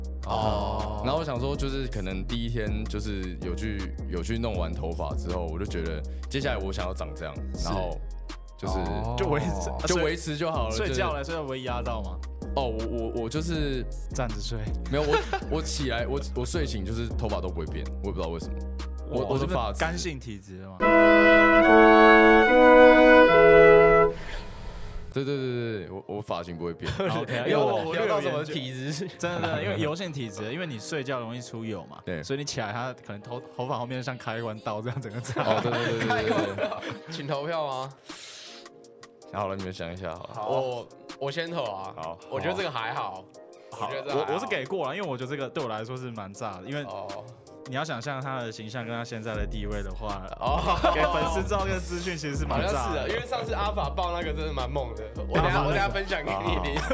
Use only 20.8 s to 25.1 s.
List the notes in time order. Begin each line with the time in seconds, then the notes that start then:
20.80 G#3 E4 B4 E5
21.61 A3 C#5 F#5
22.46 B3 D#4 B4
23.27 E3 G#4 E5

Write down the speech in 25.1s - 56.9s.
对对对对对，我我发型不会变。OK， 因为因为我我到什么体质？真 的真的，因为油性体质，因为你睡觉容易出油嘛，对所以你起来它可能头头发后面像开关刀这样整个炸。哦，对对对对。请投票吗？好了，你们想一下好了。我我先投啊。好我觉得这个还好。好我我是给过了，因为我觉得这个对我来说是蛮炸的，因为哦你要想象他的形象跟他现在的地位的话，哦，给粉丝知道这个资讯其实是好像是啊，蛮炸的。因为上次阿法爆那个真的蛮猛的，我等下我等下分享给你听。